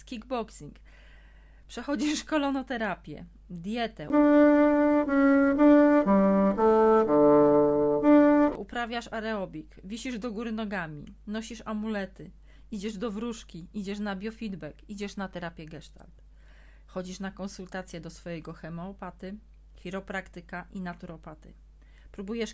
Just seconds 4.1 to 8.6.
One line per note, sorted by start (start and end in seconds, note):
4.10 5.06 D4
5.06 5.55 C#4
5.56 6.05 D4
6.05 6.54 G3
6.56 7.05 A3
7.06 8.01 D3
8.01 8.50 D4